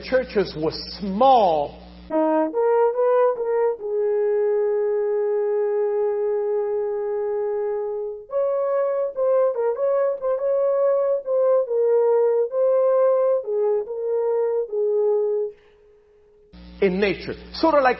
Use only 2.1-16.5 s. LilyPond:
\new Staff \with { instrumentName = "horn" } { \time 4/4 \tempo 4 = 143 dis'4 ais'4 b'4 ais'4 | gis'1~ | gis'1~ | gis'2~ gis'8. cis''4~ cis''16~ |
cis''8. c''4 ais'8 cis''4 c''8 cis''16~ | cis''4.~ cis''16 c''4 ais'4~ ais'16~ | ais'8. c''2~ c''16 gis'4 | ais'2 gis'2 | }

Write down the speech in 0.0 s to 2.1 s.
churches were small